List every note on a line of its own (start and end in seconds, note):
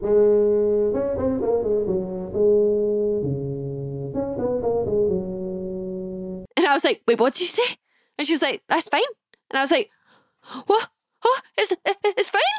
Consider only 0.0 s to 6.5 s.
0.01 0.93 G#3
0.93 1.16 C#4
1.17 1.40 C4
1.41 1.63 A#3
1.63 1.86 G#3
1.87 2.33 F#3
2.33 3.22 G#3
3.22 4.13 C#3
4.13 4.37 C#4
4.38 4.61 B3
4.62 4.85 A#3
4.86 5.08 G#3
5.08 6.46 F#3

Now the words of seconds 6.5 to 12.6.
And I was like, wait, what did you say? And she was like, that's fine. And I was like, what? Oh, it's, it's fine.